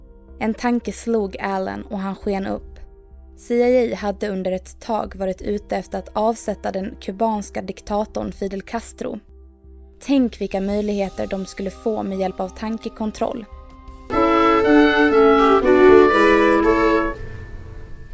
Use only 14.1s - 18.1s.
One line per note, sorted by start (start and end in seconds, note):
14.10 14.63 C#4
14.10 14.62 E4
14.10 15.36 A4
14.10 14.62 E5
14.62 15.09 D4
14.62 15.10 D4
14.62 15.11 F#5
15.09 15.60 A3
15.09 15.59 C#4
15.09 15.61 E5
15.38 15.63 G4
15.61 15.86 B3
15.61 16.11 D4
15.61 16.09 F#4
15.61 16.63 D5
15.88 16.13 A3
16.09 16.63 G#3
16.09 17.12 E4
16.09 16.59 B4
16.63 17.13 A3
16.63 17.13 A4
16.63 17.14 C#5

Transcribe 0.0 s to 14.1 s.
En tanke slog Allen och han sken upp. CIA hade under ett tag varit ute efter att avsätta den kubanska diktatorn Fidel Castro. Tänk vilka möjligheter de skulle få med hjälp av tankekontroll.